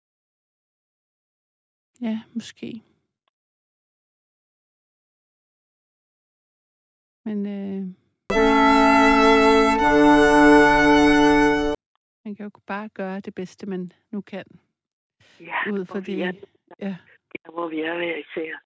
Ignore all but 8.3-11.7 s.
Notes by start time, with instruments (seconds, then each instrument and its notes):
8.30 bassoon A3, clarinet C#4, flute A4, violin E5
9.78 bassoon D3, clarinet D4, violin F#5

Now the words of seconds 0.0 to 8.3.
ja, måske. Men øh,